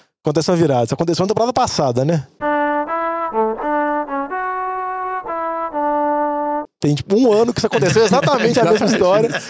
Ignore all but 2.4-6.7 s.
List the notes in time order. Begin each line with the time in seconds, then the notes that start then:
2.40 D4
2.87 E4
3.32 A3
3.62 D4
4.07 C#4
4.30 F#4
5.27 E4
5.72 D4